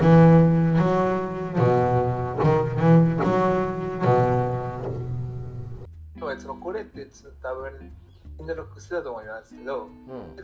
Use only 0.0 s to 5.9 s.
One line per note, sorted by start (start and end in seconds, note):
0.00 0.78 E3
0.78 1.58 F#3
1.58 2.39 B2
2.43 2.79 D#3
2.79 3.19 E3
3.23 4.04 F#3
4.04 4.85 B2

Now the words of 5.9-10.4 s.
そのこれって多分みんなの癖だと思いますけど、あ、うん。